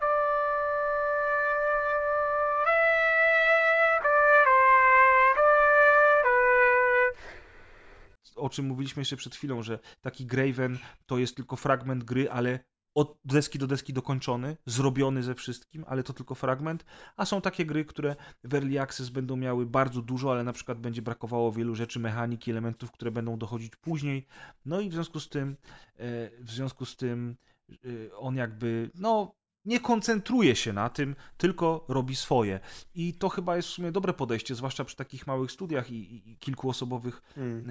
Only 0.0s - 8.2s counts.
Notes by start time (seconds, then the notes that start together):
0.00 D5
2.65 E5
4.03 D5
4.45 C5
5.36 D5
6.24 B4